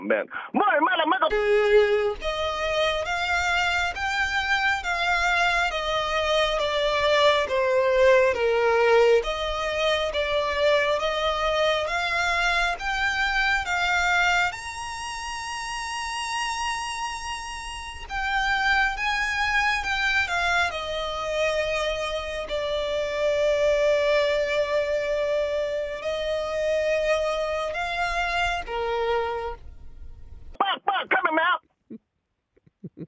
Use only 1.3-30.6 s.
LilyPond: \new Staff \with { instrumentName = "violin" } { \time 4/4 \tempo 4 = 68 gis'4 dis''4 f''4 g''4 | f''4 dis''4 d''4 c''4 | ais'4 dis''4 d''4 dis''4 | f''4 g''4 f''4 ais''4~ |
ais''2. g''4 | gis''4 g''8 f''8 dis''2 | d''1 | dis''2 f''4 ais'4 | }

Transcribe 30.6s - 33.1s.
뻑뻑하면, man.